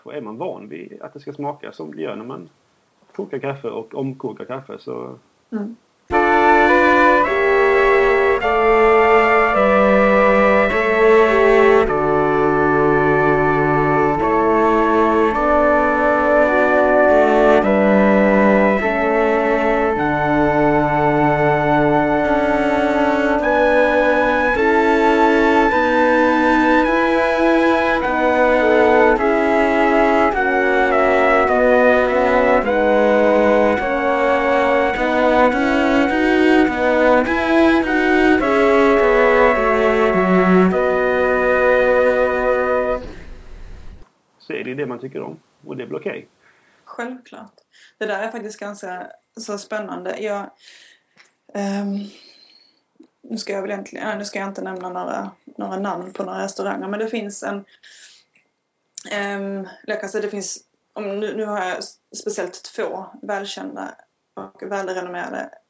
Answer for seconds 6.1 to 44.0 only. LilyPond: <<
  \new Staff \with { instrumentName = "trumpet" } { \time 4/4 \tempo 4 = 52 d''4 e''4 f''4 e''4~ | e''4 d''2 cis''4 | d''2 e''2 | fis''2. gis''4 |
a''2 gis''4 fis''4 | e''4 fis''8 e''8 dis''8 e''8 fis''4~ | fis''2. gis''8 fis''8 | e''2 dis''2 | }
  \new Staff \with { instrumentName = "flute" } { \time 4/4 a'8 b'8 cis''4 d''2 | cis''4 a'2.~ | a'4 fis'4 b'4 a'4~ | a'2. b'4 |
a'4 b'2~ b'8 a'8 | gis'4 fis'2 b'4 | cis''4 b'2. | cis''2 b'2 | }
  \new Staff \with { instrumentName = "horn" } { \time 4/4 f'4 g'4 a'4 b'4 | a'8 g'8 fis'2 e'4 | d'2. cis'4 | d'1 |
e'4 b4 e'4 dis'4 | e'4 cis'4 b8 cis'8 dis'4 | cis'4 dis'8 e'8 fis'8 dis'8 e'8 fis'8 | gis'4 fis'2. | }
  \new Staff \with { instrumentName = "cello" } { \time 4/4 d'4 ais4 a4 g4 | a4 d2 a4 | b4. a8 g4 a4 | d2 cis'4 b4 |
cis'4 dis'4 e'4 b4 | cis'4 ais4 b4 gis4 | ais4 b8 cis'8 dis'8 b8 e'8 dis'8 | cis'8 b8 a8 fis8 b2 | }
>>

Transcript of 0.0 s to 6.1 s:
Och är man van vid att det ska smaka som det gör när man kokar kaffe och omkokar kaffe så, Mm.